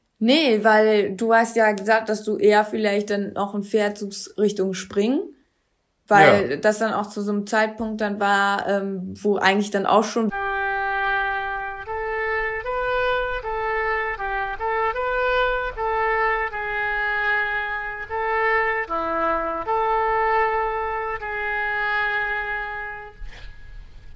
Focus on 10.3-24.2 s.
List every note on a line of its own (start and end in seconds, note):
10.30 11.86 G4
11.86 12.64 A4
12.64 13.42 B4
13.43 14.17 A4
14.17 14.56 G4
14.59 14.94 A4
14.94 15.72 B4
15.76 16.51 A4
16.51 18.06 G#4
18.09 18.87 A4
18.87 19.65 E4
19.66 21.20 A4
21.20 23.15 G#4